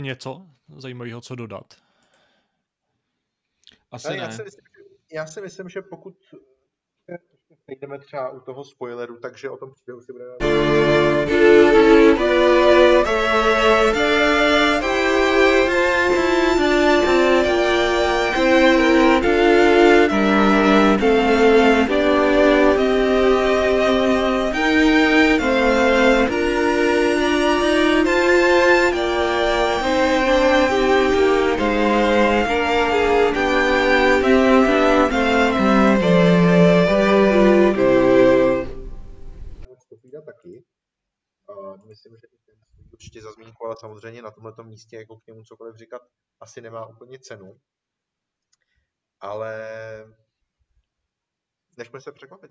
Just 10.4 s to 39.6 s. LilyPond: <<
  \new Staff \with { instrumentName = "violin" } { \time 4/4 \tempo 4 = 68 d''4 a'4 d''4 e''4 | f''4 g''4 a''2 | g''2 f''4 e''4 | f''4 d''4 dis''2 |
g''4 f''4 ais''2 | a''4 g''2. | f''2 g''4 e''4 | f''8 e''8 d''2 c''4 | }
  \new Staff \with { instrumentName = "violin" } { \time 4/4 f'4 a'4 b'4 cis''4 | d''4 c''2 d''4~ | d''4 c''8 ais'8 a'4 ais'4 | a'4 g'2. |
ais'4 c''4 ais'4 d''4 | c''4 d''4 c''4 g'4 | c''4 ais'8 gis'8 g'2 | c''2 b'4 g'4 | }
  \new Staff \with { instrumentName = "viola" } { \time 4/4 a4 f'8 e'8 f'4 a'4~ | a'4 g'4 f'2~ | f'4 e'4 f'4 d'4 | c'4 d'4 c'2 |
dis'4 c'4 f'2~ | f'2 dis'8 d'8 dis'4~ | dis'4 d'2 c'8 d'8 | c'4 a'4 g'8 f'8 e'4 | }
  \new Staff \with { instrumentName = "cello" } { \time 4/4 d4 d'8 cis'8 b4 a4 | d'4 e'4 f'8 e'8 d'8 c'8 | ais4 c'4 d'4 g4 | a4 b4 c'2 |
dis'4 a4 d'4. dis'8 | f'4 ais4 c'4. ais8 | gis4 ais4 b4 c'8 b8 | a8 g8 f4 g4 c4 | }
>>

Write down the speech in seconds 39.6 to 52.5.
moct povídat taky. Uh, myslím, že ten určitě za zmínku, ale samozřejmě na tomto místě jako k němu cokoliv říkat asi nemá úplně cenu. Ale nechme se překvapit,